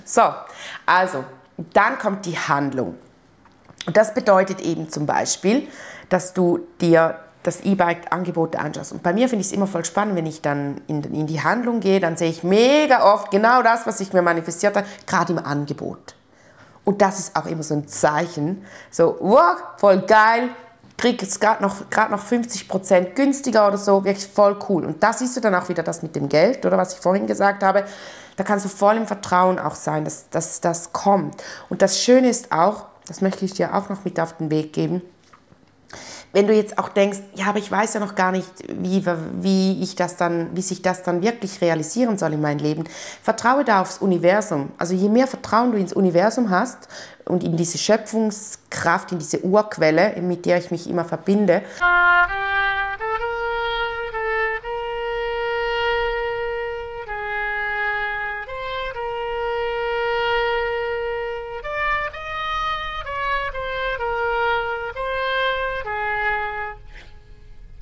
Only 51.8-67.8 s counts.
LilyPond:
\new Staff \with { instrumentName = "oboe" } { \time 4/4 \tempo 4 = 128 f'4 g'4. a'8 ais'4~ | ais'4 a'4 ais'2~ | ais'2.~ ais'16 gis'8.~ | gis'2~ gis'16 c''4 ais'8.~ |
ais'1~ | ais'4 d''4 dis''2 | cis''4 c''4 ais'2 | c''2 gis'2 | }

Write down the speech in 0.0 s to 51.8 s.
So, also, dann kommt die Handlung. Und das bedeutet eben zum Beispiel, dass du dir das E-Bike-Angebote anschaust. Und bei mir finde ich es immer voll spannend, wenn ich dann in, in die Handlung gehe, dann sehe ich mega oft genau das, was ich mir manifestiert habe, gerade im Angebot. Und das ist auch immer so ein Zeichen, so, wow, voll geil, krieg es gerade noch, noch 50% günstiger oder so, wirklich voll cool. Und da siehst du dann auch wieder das mit dem Geld, oder was ich vorhin gesagt habe, da kannst du voll im Vertrauen auch sein, dass das kommt. Und das Schöne ist auch, das möchte ich dir auch noch mit auf den Weg geben, wenn du jetzt auch denkst, ja, aber ich weiß ja noch gar nicht, wie, wie, ich das dann, wie sich das dann wirklich realisieren soll in meinem Leben, vertraue da aufs Universum. Also je mehr Vertrauen du ins Universum hast und in diese Schöpfungskraft, in diese Urquelle, mit der ich mich immer verbinde,